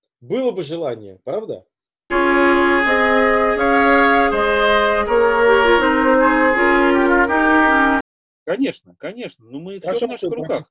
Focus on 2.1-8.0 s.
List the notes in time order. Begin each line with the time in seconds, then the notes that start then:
2.10 C#4 F4 G#4 C#5
2.85 C4 G#4 D#5
3.55 C#4 C#5 F5
4.30 G#3 C5 D#5
5.06 A#3 A#4 C#5
5.45 G4
5.64 F4
5.78 C4 D#4 C5
6.19 G#4
6.54 C#4 F4 A#4
6.93 G4
7.08 F4
7.27 D#4 G4
7.65 C#4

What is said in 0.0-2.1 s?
было бы желание, правда?